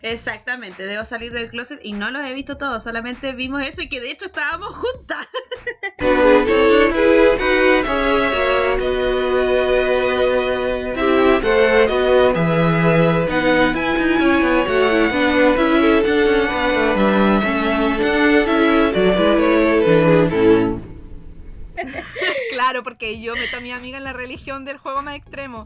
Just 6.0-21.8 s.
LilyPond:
<<
  \new Staff \with { instrumentName = "violin" } { \time 4/4 \tempo 4 = 130 b'4 cis''4 b'4 fis''4 | e''2 dis''2~ | dis''2~ dis''8. e''4 fis''16~ | fis''8. dis''4 e''2 fis''16~ |
fis''8. gis''2 fis''4~ fis''16~ | fis''8. e''4 fis''2 e''16~ | e''2 fis''4 e''4 | d''4 cis''4 b'4 a'4 | }
  \new Staff \with { instrumentName = "violin" } { \time 4/4 fis'8 gis'8 a'4 gis'4 b'4 | cis''2 b'2~ | b'2~ b'8. g'4 c''16~ | c''8. b'2.~ b'16~ |
b'4.~ b'16 cis''2 b'16~ | b'4~ b'16 a'4. b'4~ b'16~ | b'8. a'2.~ a'16~ | a'8 b'4 a'4 gis'8 e'4 | }
  \new Staff \with { instrumentName = "viola" } { \time 4/4 d'4 e'2 fis'4 | gis'4 fis'2.~ | fis'2~ fis'8. e'4 a'16~ | a'8. fis'4 gis'2 dis'16~ |
dis'8. e'2 fis'8 e'8 d'16~ | d'8. e'4 d'2~ d'16~ | d'8. cis'4~ cis'16 d'4 e'4 | fis'8 e'4. d'4 cis'4 | }
  \new Staff \with { instrumentName = "cello" } { \time 4/4 b4 c'8 d'8 e'4 dis'4 | cis'4 ais4 b2~ | b2~ b8. c'4 a16~ | a8. b4 e2 b16~ |
b8. e'8 dis'8 cis'8 b8 a4 b16~ | b8. cis'4 d'8 cis'8 b8 a8 g16~ | g8. a4~ a16 d'4 cis'4 | fis8 gis8 a4 e4 a,4 | }
>>